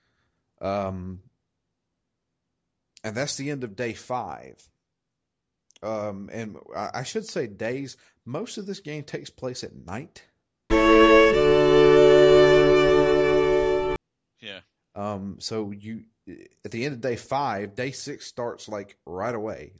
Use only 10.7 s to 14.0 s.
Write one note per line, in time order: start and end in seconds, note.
10.70 11.31 A3
10.70 11.32 E4
10.70 13.96 A4
10.70 11.33 C#5
11.31 13.96 D3
11.31 13.96 F#4
11.31 13.96 D5